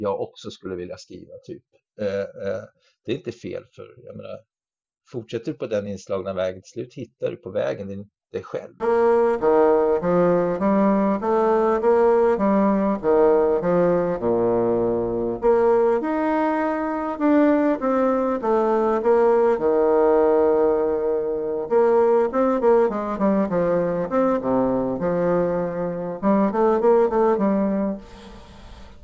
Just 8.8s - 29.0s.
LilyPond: \new Staff \with { instrumentName = "bassoon" } { \time 4/4 \tempo 4 = 100 ais4 dis4 f4 g4 | a4 ais4 g4 dis4 | f4 ais,2 ais4 | dis'2 d'4 c'4 |
a4 ais4 dis2~ | dis4. ais4 c'8 ais8 gis8 | g8 f4 c'8 c4 f4~ | f4 g8 a8 ais8 a8 g4 | }